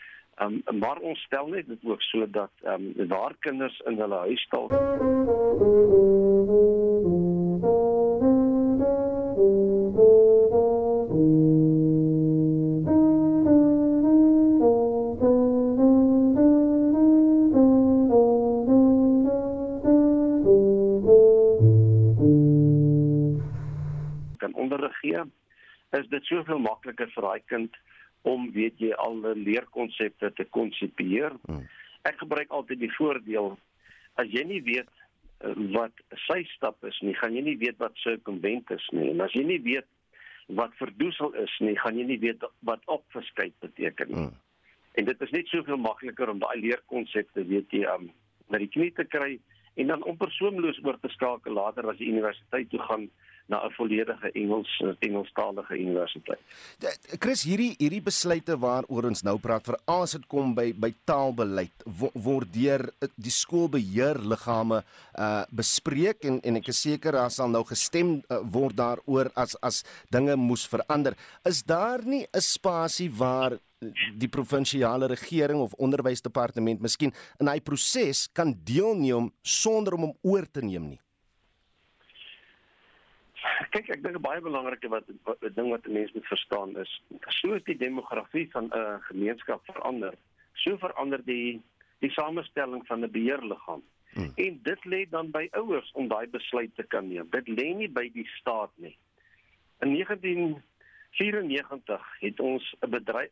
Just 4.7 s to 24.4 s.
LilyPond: \new Staff \with { instrumentName = "tuba" } { \time 4/4 \tempo 4 = 103 cis'8 c'8 ais8 gis8 g4 gis4 | f4 ais4 c'4 cis'4 | g4 a4 ais4 dis4~ | dis2 dis'4 d'4 |
dis'4 ais4 b4 c'4 | d'4 dis'4 c'4 ais4 | c'4 cis'4 d'4 g4 | a4 a,4 d2 | }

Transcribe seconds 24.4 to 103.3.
kan onderrig gee, is dit soveel makliker vir daai kind om weet jy al die leerkonsepte te konsepieer. Hmm. Ek gebruik altyd die voordeel as jy nie weet uh, wat sy stap is nie, gaan jy nie weet wat sirkumvent is nie. En as jy nie weet wat verdoesel is nie, gaan jy nie weet wat opverskyt beteken nie. Hmm. En dit is net soveel makliker om daai leerkonsepte weet jy um na die knie te kry en dan om persoonloos oor te skakel later as jy universiteit toe gaan na 'n volledige Engels Engelstalige universiteit. Chris, hierdie hierdie besluite waaroor ons nou praat vir as dit kom by by taalbeleid word deur die skoolbeheerliggame uh bespreek en en ek is seker daar sal nou gestem uh, word daaroor as as dinge moes verander. Is daar nie 'n spasie waar die provinsiale regering of onderwysdepartement miskien in hy proses kan deelneem sonder om hom oor te neem nie? Kyk ek dink 'n baie belangrike wat 'n ding wat 'n mens moet verstaan is so is die demografie van 'n uh, gemeenskap verander. So verander die die samestelling van 'n beheerliggaam. Hmm. En dit lê dan by ouers om daai besluit te kan neem. Dit lê nie by die staat nie. In 1994 het ons 'n bedryf